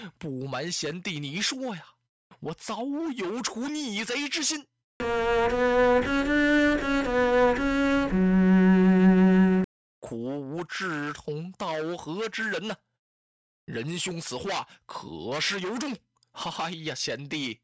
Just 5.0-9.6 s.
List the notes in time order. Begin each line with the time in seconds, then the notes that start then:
5.00 A#3
5.50 B3
6.05 C#4
6.26 D4
6.81 C#4
7.04 B3
7.56 C#4
8.11 F#3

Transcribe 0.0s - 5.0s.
不瞒贤弟你说呀，我早有除逆贼之心，